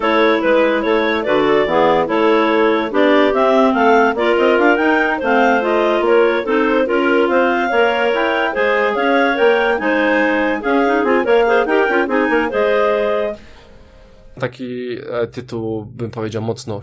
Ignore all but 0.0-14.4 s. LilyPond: <<
  \new Staff \with { instrumentName = "clarinet" } { \time 4/4 \tempo 4 = 144 cis''4 b'4 cis''4 d''4~ | d''4 cis''2 d''4 | e''4 f''4 d''8 dis''8 f''8 g''8~ | g''8 f''4 dis''4 cis''4 c''8~ |
c''8 ais'4 f''2 g''8~ | g''8 gis''4 f''4 g''4 gis''8~ | gis''4. f''4 gis''8 f''4 | g''4 gis''4 dis''2 | }
  \new Staff \with { instrumentName = "clarinet" } { \time 4/4 a'4 b'4 a'8 cis''8 b'8 a'8 | gis'4 a'2 g'4~ | g'4 a'4 ais'2~ | ais'8 c''2 ais'4 a'8~ |
a'8 ais'4 c''4 cis''4.~ | cis''8 c''4 cis''2 c''8~ | c''4. gis'4. cis''8 c''8 | ais'4 gis'8 ais'8 c''2 | }
  \new Staff \with { instrumentName = "clarinet" } { \time 4/4 e'2. fis'4 | b4 e'2 d'4 | c'2 f'4. dis'8~ | dis'8 c'4 f'2 dis'8~ |
dis'8 f'2 ais'4.~ | ais'8 gis'2 ais'4 dis'8~ | dis'4. cis'8 dis'8 f'8 ais'8 gis'8 | g'8 f'8 dis'4 gis'2 | }
  \new Staff \with { instrumentName = "bassoon" } { \time 4/4 a4 gis4 a4 d4 | e4 a2 b4 | c'4 a4 ais8 c'8 d'8 dis'8~ | dis'8 a2 ais4 c'8~ |
c'8 cis'4 c'4 ais4 e'8~ | e'8 gis4 cis'4 ais4 gis8~ | gis4. cis'4 c'8 ais4 | dis'8 cis'8 c'8 ais8 gis2 | }
>>